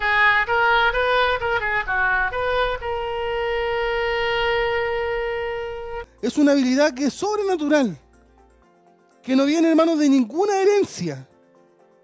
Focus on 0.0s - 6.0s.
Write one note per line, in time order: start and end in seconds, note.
0.00 0.46 G#4
0.47 0.92 A#4
0.92 1.39 B4
1.40 1.60 A#4
1.60 1.83 G#4
1.86 2.31 F#4
2.31 2.78 B4
2.81 6.04 A#4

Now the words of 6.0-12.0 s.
es una habilidad que es sobrenatural, que no viene, hermano, de ninguna herencia.